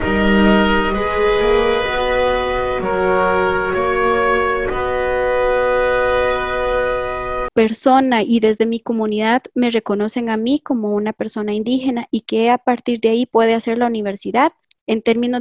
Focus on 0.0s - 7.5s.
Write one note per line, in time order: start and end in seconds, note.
0.00 0.95 G3
0.00 0.91 D#4
0.00 0.93 A#4
0.00 2.82 D#5
0.93 1.40 G#3
0.93 1.84 G#4
0.93 2.81 B4
1.40 1.86 A#3
1.84 2.80 B3
1.84 7.47 F#4
2.80 3.73 F#3
2.80 3.73 A#4
2.80 4.69 C#5
3.73 4.68 A#3
3.73 4.67 C#5
4.69 7.48 B3
4.69 7.48 B4
4.69 7.48 D#5